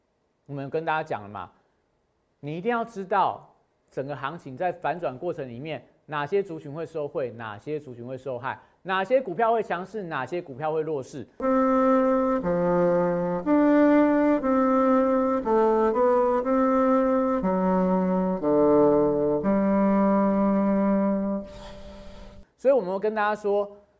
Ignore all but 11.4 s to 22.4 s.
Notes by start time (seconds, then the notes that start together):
11.40 C4
12.43 F3
13.44 D4
14.41 C4
15.44 A3
15.92 B3
16.43 C4
17.42 F#3
18.40 D3
19.43 G3